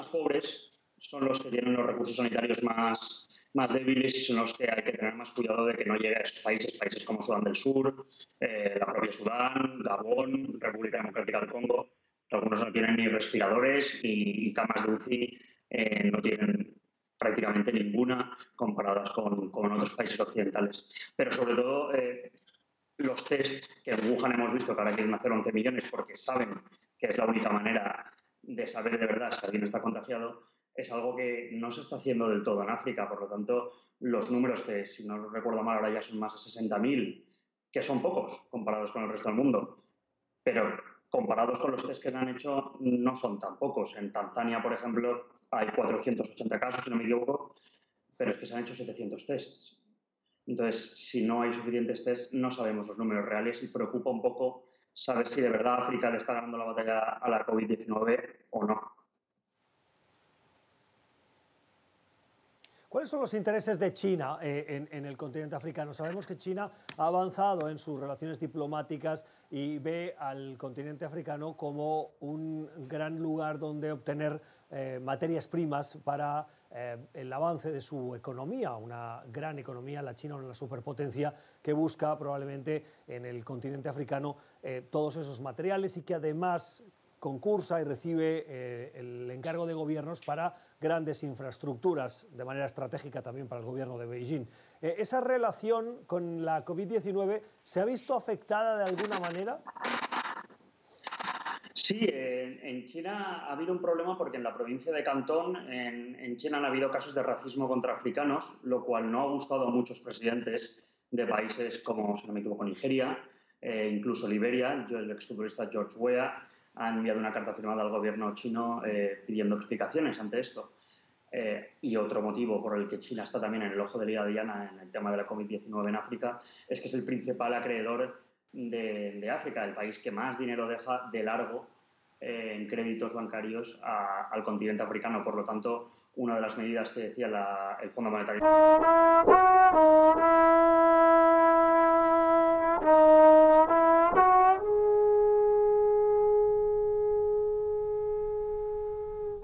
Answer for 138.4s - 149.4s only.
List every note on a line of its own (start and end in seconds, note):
138.40 138.81 D#4
138.81 139.25 E4
139.29 139.73 F#4
139.73 140.16 D#4
140.16 142.81 E4
142.81 143.68 D#4
143.68 144.12 E4
144.16 144.58 F#4
144.58 149.43 G#4